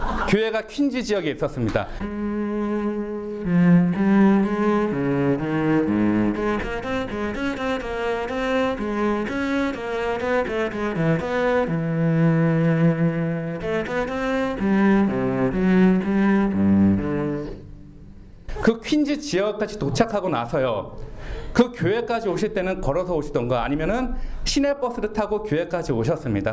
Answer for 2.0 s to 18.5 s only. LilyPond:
\new Staff \with { instrumentName = "cello" } { \time 4/4 \tempo 4 = 124 gis2. f4 | g4 gis4 cis4 dis4 | gis,4 gis8 ais8 c'8 gis8 cis'8 c'8 | ais4 c'4 gis4 cis'4 |
ais4 b8 a8 gis8 e8 b4 | e1 | a8 b8 c'4 g4 c4 | fis4 g4 g,4 d4 | }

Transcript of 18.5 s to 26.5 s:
그 퀸즈 지역까지 도착하고 나서요. 그 교회까지 오실 때는 걸어서 오시던가 아니면은 시내 버스를 타고 교회까지 오셨습니다.